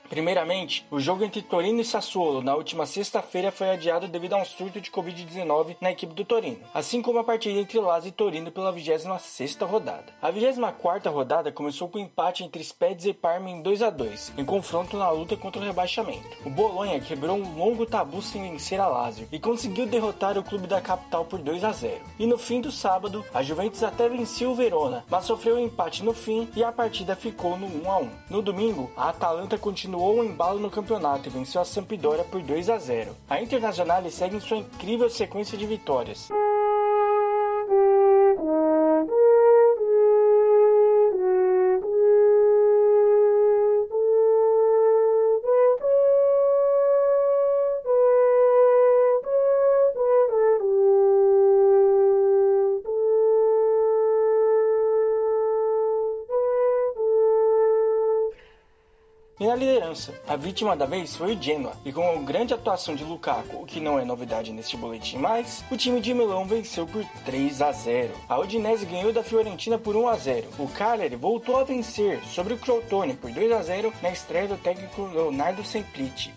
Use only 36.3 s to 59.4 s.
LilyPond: \new Staff \with { instrumentName = "horn" } { \time 4/4 \tempo 4 = 87 gis'2 g'4 dis'4 | ais'4 gis'2 fis'4 | gis'2. a'4~ | a'4~ a'16 b'8 cis''2~ cis''16~ |
cis''8. b'2 cis''4 b'16~ | b'16 a'8 g'2.~ g'16 | a'1~ | a'4 b'4 a'2 | }